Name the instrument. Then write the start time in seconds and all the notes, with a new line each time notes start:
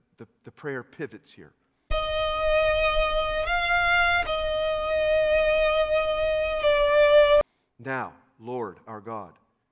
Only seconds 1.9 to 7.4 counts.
violin
1.90 D#5
3.45 F5
4.26 D#5
6.63 D5